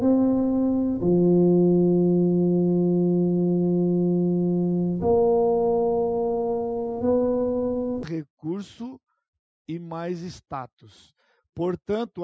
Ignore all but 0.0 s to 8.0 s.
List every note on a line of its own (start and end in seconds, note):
0.00 1.00 C4
1.01 5.01 F3
5.01 7.01 A#3
7.01 8.01 B3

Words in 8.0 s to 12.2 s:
recurso e mais status. Portanto,